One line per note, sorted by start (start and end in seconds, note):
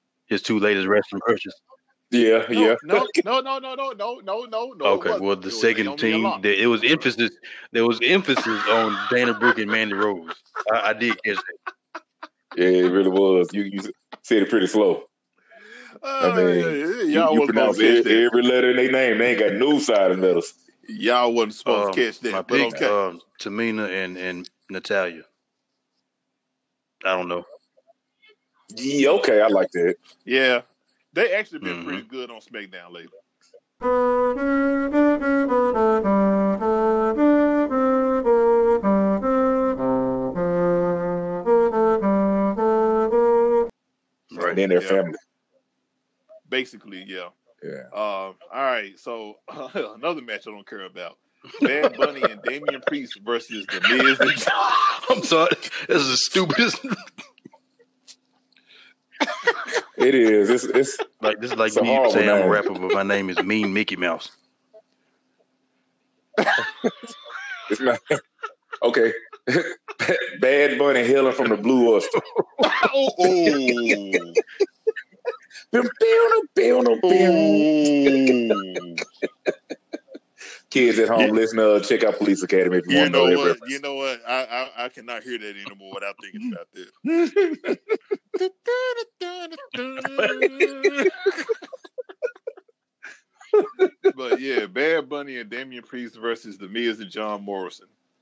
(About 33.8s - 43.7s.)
33.81 34.35 B3
34.35 34.90 C#4
34.91 35.19 D4
35.19 35.47 C#4
35.47 35.73 B3
35.73 36.00 A3
36.02 36.58 G3
36.59 37.15 A3
37.15 37.69 D4
37.69 38.23 C4
38.23 38.78 A#3
38.82 39.20 G3
39.20 39.76 C4
39.76 40.31 C3
40.34 41.44 F3
41.44 41.70 A#3
41.70 41.98 A3
42.00 42.55 G3
42.55 43.09 A3
43.09 43.65 A#3